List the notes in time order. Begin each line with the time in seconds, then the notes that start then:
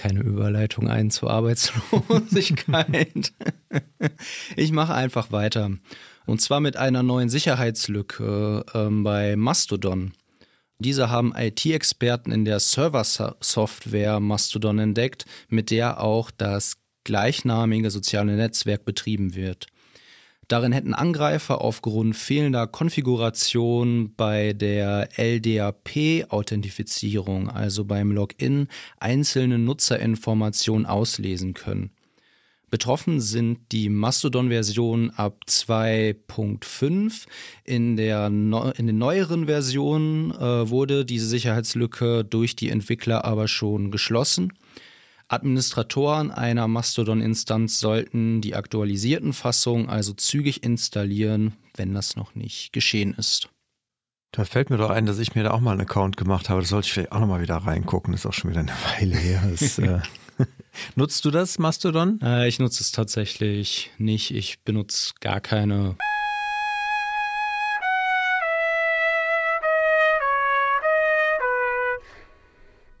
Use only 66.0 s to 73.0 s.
66.00 G#5
67.81 F#5
68.41 E5
69.62 D#5
70.20 C#5
70.82 D#5
71.39 B4